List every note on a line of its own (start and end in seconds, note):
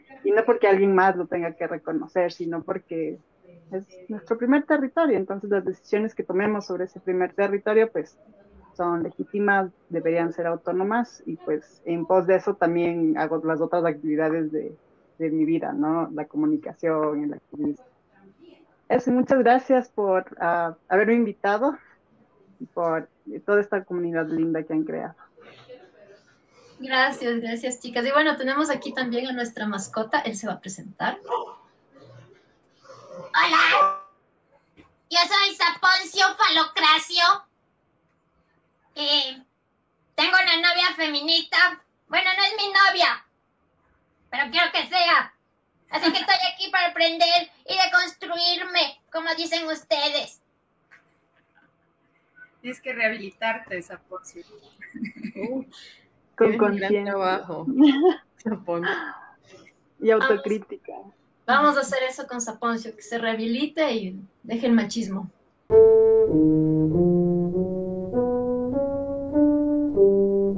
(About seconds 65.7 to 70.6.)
65.70 66.29 A3
66.29 66.90 D#3
66.93 67.53 F3
67.53 68.12 F#3
68.12 68.72 B3
68.72 69.32 C#4
69.33 69.93 D4
69.95 70.55 G3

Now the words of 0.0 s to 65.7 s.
y no porque alguien más lo tenga que reconocer, sino porque es nuestro primer territorio, entonces las decisiones que tomemos sobre ese primer territorio, pues son legítimas, deberían ser autónomas, y pues en pos de eso también hago las otras actividades de, de mi vida, ¿no? La comunicación, el activismo. Eso, muchas gracias por uh, haberme invitado y por toda esta comunidad linda que han creado. Gracias, gracias chicas. Y bueno, tenemos aquí también a nuestra mascota, él se va a presentar. Hola, yo soy Saponcio Falocracio. Eh, tengo una novia feminista. Bueno, no es mi novia, pero quiero que sea. Así que estoy aquí para aprender y deconstruirme, como dicen ustedes. Tienes que rehabilitarte, Saponcio. con conciencia. y autocrítica. Vamos, a hacer eso con Saponcio, que se rehabilite y deje el machismo.